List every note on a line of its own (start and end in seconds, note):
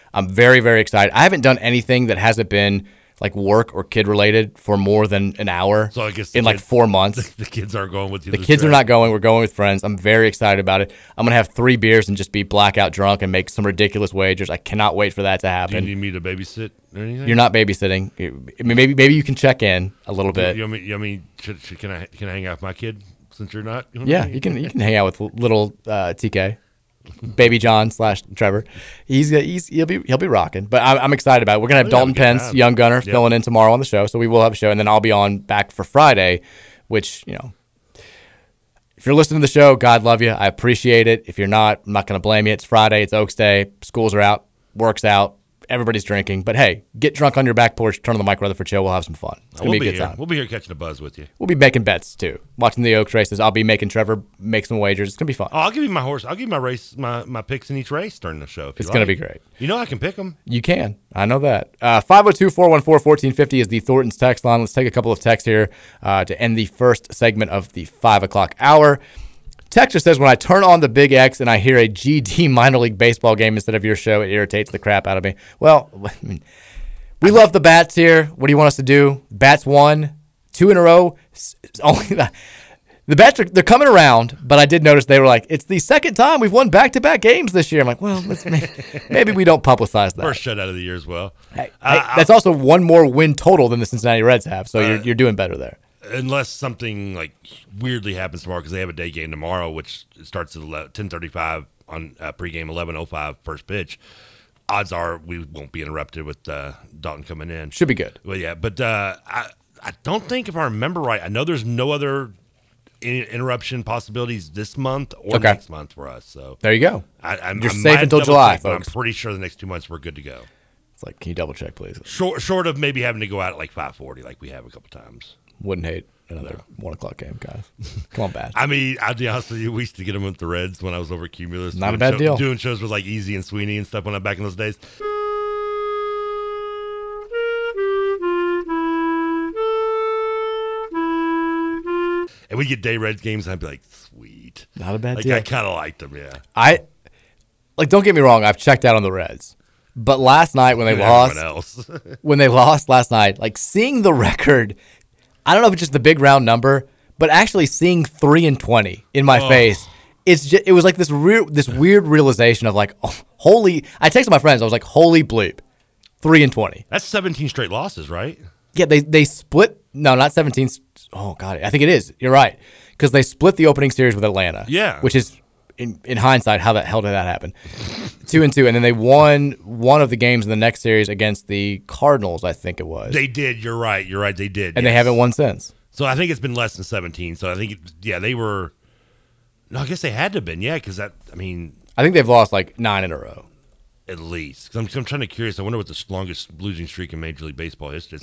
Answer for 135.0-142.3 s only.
135.00 137.26 G#4
137.30 137.74 A#4
137.74 138.18 G4
138.18 138.63 F4
138.65 139.52 E4
139.52 140.89 A4
140.91 141.82 E4
141.83 142.27 F4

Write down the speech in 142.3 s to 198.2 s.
and we get day Reds games, and I'd be like, sweet. Not a bad like, deal. I kind of liked them, yeah. I like. Don't get me wrong. I've checked out on the Reds, but last night when they lost, when they lost last night, like seeing the record, I don't know if it's just the big round number, but actually seeing three and twenty in my Oh. face, it's just it was like this real this weird realization of like, oh, holy. I texted my friends. I was like, holy bleep, three and twenty. That's 17 straight losses, right? Yeah, they they split. No, not seventeen. Oh god, I think it is. You're right because they split the opening series with Atlanta. Yeah. which is in, in hindsight how the hell did that happen? two and two, and then they won one of the games in the next series against the Cardinals. I think it was. They did. You're right. You're right. They did. and they haven't won since. So I think it's been less than 17. So I think, it, yeah, they were. No, I guess they had to have been. Yeah, because that, I mean, I think they've lost like nine in a row. at least. 'Cause I'm, I'm trying to curious. I wonder what the longest losing streak in Major League Baseball history is.